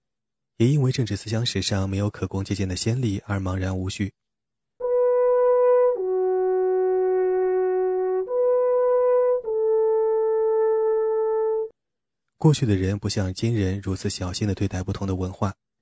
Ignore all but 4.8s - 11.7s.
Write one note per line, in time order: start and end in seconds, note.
4.80 5.95 B4
5.95 8.26 F#4
8.27 9.42 B4
9.44 11.71 A4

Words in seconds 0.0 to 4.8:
也因为政治思想史上没有可供借鉴的先例而茫然无序。